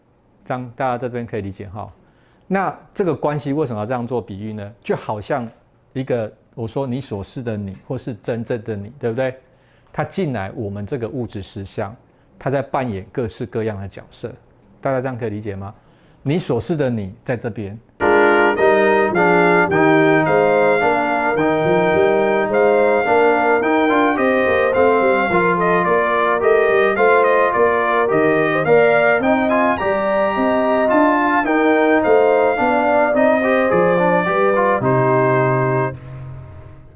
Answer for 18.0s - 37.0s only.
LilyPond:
<<
  \new Staff \with { instrumentName = "trumpet" } { \time 4/4 \tempo 4 = 107 ais'4 dis''4 f''4 g''4 | f''2 g''2 | f''2 g''4 dis''4 | f''4. dis''8 d''4 dis''4 |
f''8 dis''8 d''4 dis''4 f''4 | g''8 gis''8 ais''2 a''4 | g''4 f''2 dis''4 | d''2 c''2 | }
  \new Staff \with { instrumentName = "horn" } { \time 4/4 f'4 ais'4 gis'4 g'4 | c''4 ais'2. | c''4 ais'2 c''4~ | c''4 ais'8 a'8 ais'2 |
c''4 ais'4.~ ais'16 c''16 d''4 | dis''4 d''4 dis''4. f''8 | ais'4 c''4 d''4. c''8~ | c''4 b'4 g'2 | }
  \new Staff \with { instrumentName = "trombone" } { \time 4/4 d'4 dis'4 d'4 dis'4~ | dis'4 d'4 dis'2~ | dis'4 d'4 dis'8 f'8 g'4 | c'4 f'2 g'4 |
f'2 g'4 ais'4 | dis'8 f'8 g'2 f'4 | dis'2 d'4 dis'8 g'8 | gis'8 d'8 g'8 f'8 dis'2 | }
  \new Staff \with { instrumentName = "tuba" } { \time 4/4 gis4 g4 f4 dis4 | gis4 ais4 dis8 f8 g4 | gis4 ais4 dis'8 d'8 c'8 ais8 | a8 g8 f4 ais4 a8 g8 |
a4 ais4 dis4 ais4 | c'4 g4 c'4 d'4 | dis'4 a4 b4 c'4 | f4 g4 c2 | }
>>